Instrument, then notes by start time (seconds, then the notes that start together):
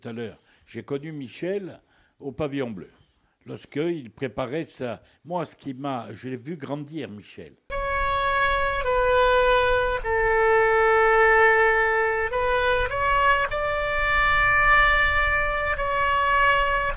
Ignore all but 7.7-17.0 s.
oboe
7.70 C#5
8.84 B4
10.03 A4
12.30 B4
12.89 C#5
13.50 D5
15.76 C#5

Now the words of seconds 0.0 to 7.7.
à l'heure, j'ai connu Michel au pavillon bleu. Lorsqu'il préparait ça. Moi, ce qui m'a. Je l'ai vu grandir, Michel,